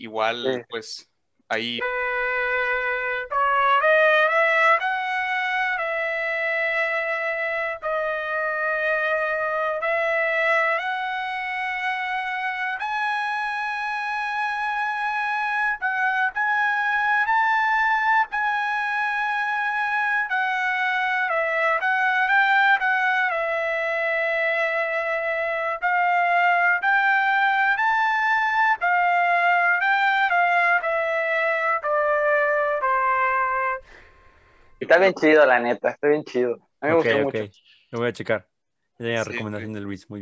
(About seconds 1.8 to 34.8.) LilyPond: \new Staff \with { instrumentName = "trumpet" } { \time 4/4 \tempo 4 = 60 b'4. cis''8 dis''8 e''8 fis''4 | e''2 dis''2 | e''4 fis''2 gis''4~ | gis''2 fis''8 gis''4 a''8~ |
a''8 gis''2 fis''4 e''8 | fis''8 g''8 fis''8 e''2~ e''8 | f''4 g''4 a''4 f''4 | g''8 f''8 e''4 d''4 c''4 | }